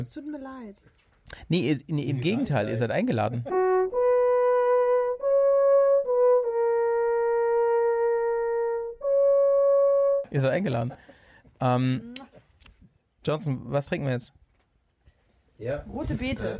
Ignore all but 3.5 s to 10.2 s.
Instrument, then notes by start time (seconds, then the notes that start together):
horn
3.50 F#4
3.92 B4
5.20 C#5
6.04 B4
6.43 A#4
9.00 C#5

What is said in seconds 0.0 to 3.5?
Es tut mir leid. Nee, nee im Gegenteil, ihr seid eingeladen.